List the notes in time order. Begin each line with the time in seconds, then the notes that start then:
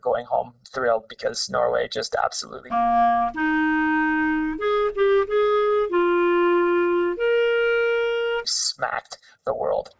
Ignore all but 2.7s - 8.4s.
2.70 A#3
3.34 D#4
4.58 G#4
4.95 G4
5.27 G#4
5.89 F4
7.17 A#4